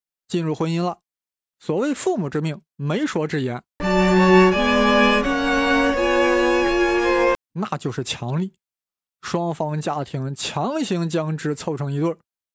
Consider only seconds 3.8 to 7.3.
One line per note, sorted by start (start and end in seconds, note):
3.80 4.53 F#3
3.80 4.55 F#4
3.80 4.16 D5
3.80 4.51 A5
4.16 4.52 C#5
4.51 5.25 G#3
4.51 5.23 B3
4.51 5.23 D5
4.51 5.22 G#5
5.23 5.93 A#3
5.23 5.95 C#4
5.23 7.02 C#5
5.23 5.94 F#5
5.93 6.65 B3
5.93 7.35 F4
5.93 7.35 G#5
6.67 7.35 A#3
7.03 7.35 C5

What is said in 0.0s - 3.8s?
进入婚姻了。所谓父母之命，媒妁之言，